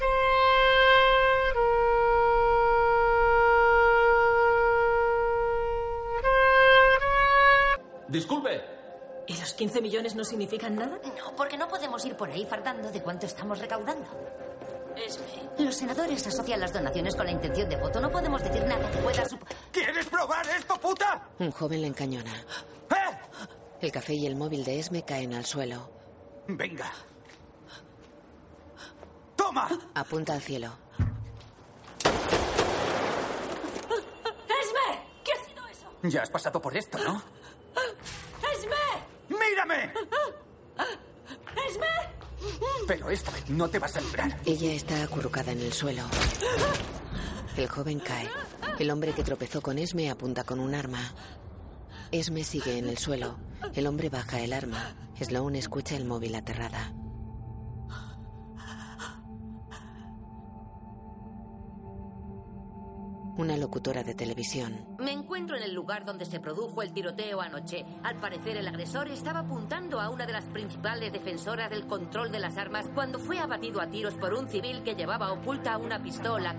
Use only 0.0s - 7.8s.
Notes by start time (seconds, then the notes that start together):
0.00 C5
1.54 A#4
6.23 C5
7.00 C#5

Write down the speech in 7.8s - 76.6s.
Disculpe. ¿Y los 15 millones no significan nada? No, porque no podemos ir por ahí fardando de cuánto estamos recaudando. Esme. Los senadores asocian las donaciones con la intención de voto. No podemos decir nada que pueda sup- ¿Quieres probar esto, puta? Un joven le encañona. ¡Eh! El café y el móvil de Esme caen al suelo. Venga. ¡Toma! Apunta al cielo. ¡Esme! ¿Qué ha sido eso? Ya has pasado por esto, ¿no? ¡Esme! ¡Mírame! ¡Esme! Pero esta vez no te vas a librar. Ella está acurrucada en el suelo. El joven cae. El hombre que tropezó con Esme apunta con un arma. Esme sigue en el suelo. El hombre baja el arma. Sloan escucha el móvil aterrada. Una locutora de televisión. Me encuentro en el lugar donde se produjo el tiroteo anoche. Al parecer, el agresor estaba apuntando a una de las principales defensoras del control de las armas cuando fue abatido a tiros por un civil que llevaba oculta una pistola